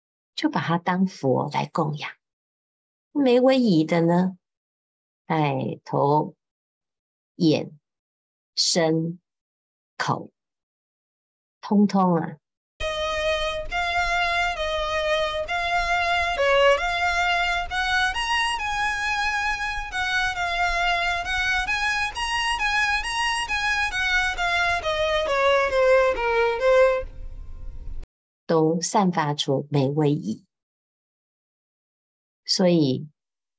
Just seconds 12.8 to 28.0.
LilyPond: \new Staff \with { instrumentName = "violin" } { \time 4/4 \tempo 4 = 135 dis''2 f''2 | dis''2 f''2 | cis''4 f''2 fis''4 | ais''4 gis''2. |
fis''4 f''2 fis''4 | gis''4 ais''4 gis''4 ais''4 | gis''4 fis''4 f''4 dis''4 | cis''4 c''4 ais'4 c''4 | }